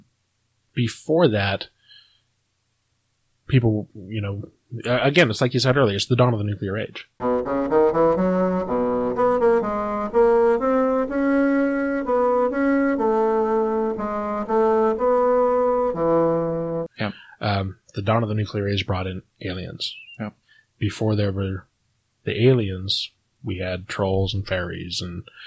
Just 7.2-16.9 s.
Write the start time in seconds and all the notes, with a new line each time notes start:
7.20 B2
7.45 C#3
7.69 D#3
7.92 E3
8.15 F#3
8.66 B2
9.15 B3
9.39 A#3
9.61 G#3
10.12 A#3
10.59 C4
11.08 C#4
12.05 B3
12.50 C#4
12.97 A3
13.97 G#3
14.47 A3
14.97 B3
15.93 E3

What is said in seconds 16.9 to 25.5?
Yep. Um, the dawn of the nuclear age brought in aliens. Yep. Before there were the aliens, we had trolls and fairies and